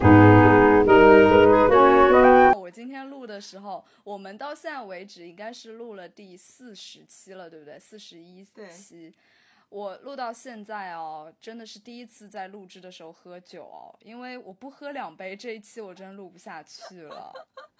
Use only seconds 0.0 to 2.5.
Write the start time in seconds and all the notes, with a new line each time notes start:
0.00 G#2 B3 D#4 G#4
0.43 G#3
0.85 G3 D#4 A#4
1.28 G#3 B4
1.49 G#4
1.68 A#3 C#4 F#4 C#5
2.08 B3 D#5
2.23 G5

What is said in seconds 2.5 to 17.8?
我今天录的时候，我们到现在为止应该是录了第四十期了，对不对？四十一期。我录到现在哦，真的是第一次在录制的时候喝酒哦，因为我不喝两杯，这一期我真录不下去了，